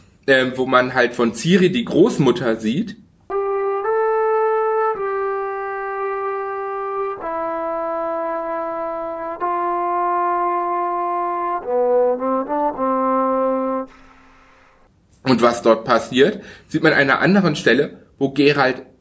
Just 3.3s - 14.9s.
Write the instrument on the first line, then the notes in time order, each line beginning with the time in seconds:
trombone
3.30 G4
3.84 A4
4.95 G4
7.21 E4
9.40 F4
11.63 B3
12.17 C4
12.46 D4
12.76 C4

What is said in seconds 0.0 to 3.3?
äh, wo man halt von Ciri die Großmutter sieht